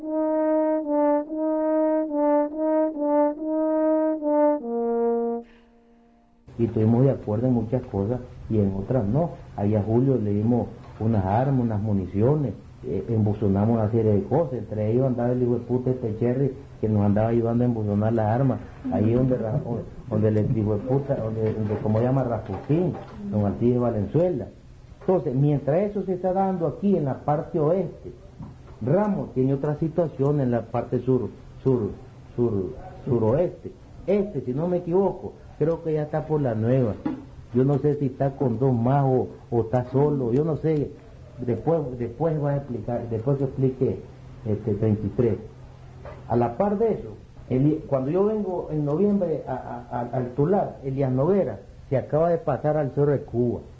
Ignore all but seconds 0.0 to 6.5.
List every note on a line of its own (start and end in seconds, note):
0.00 0.83 D#4
0.83 1.25 D4
1.27 2.08 D#4
2.08 2.50 D4
2.50 2.92 D#4
2.94 3.36 D4
3.37 4.19 D#4
4.19 4.60 D4
4.60 5.44 A#3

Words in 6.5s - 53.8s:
y estuvimos de acuerdo en muchas cosas y en otras no. Ahí a Julio le dimos unas armas, unas municiones, eh, una serie de cosas, entre ellos andaba el hijo de este Cherry que nos andaba ayudando a embuzonar las armas, ahí donde, donde el hijo puta, donde, como llama Rasputín, don Alcide Valenzuela. Entonces, mientras eso se está dando aquí en la parte oeste, Ramos tiene otra situación en la parte sur, sur, sur, suroeste. Este, si no me equivoco, creo que ya está por la nueva. Yo no sé si está con dos más o, está solo, yo no sé. Después, después va a explicar, después que explique este 23. A la par de eso, cuando yo vengo en noviembre al Tular, Elías Noguera se acaba de pasar al Cerro de Cuba.